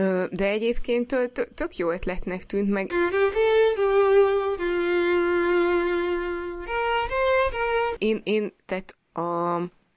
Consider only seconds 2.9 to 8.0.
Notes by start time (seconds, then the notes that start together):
2.90 F4
3.11 G4
3.34 A4
3.76 G4
4.57 F4
6.66 A#4
7.09 C5
7.52 A#4